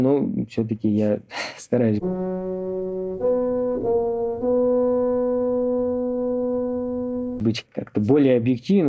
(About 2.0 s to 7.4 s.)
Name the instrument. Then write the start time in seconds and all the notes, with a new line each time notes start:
tuba
2.01 F#3
3.19 B3
3.83 A#3
4.40 B3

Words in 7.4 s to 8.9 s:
быть как-то более объективен